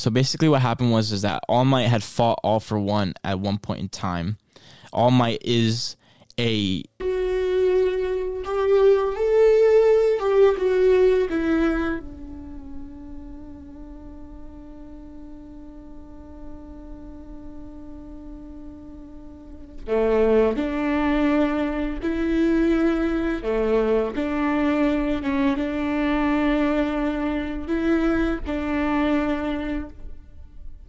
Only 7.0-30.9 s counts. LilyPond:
\new Staff \with { instrumentName = "viola" } { \time 4/4 \tempo 4 = 84 fis'2 g'4 a'4~ | a'8 g'8 fis'4 e'4 d'4~ | d'1~ | d'1~ |
d'2 a4 d'4~ | d'4 e'2 a4 | d'4. cis'8 d'2~ | d'4 e'4 d'2 | }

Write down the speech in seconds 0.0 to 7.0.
So basically, what happened was is that All Might had fought All for One at one point in time. All Might is a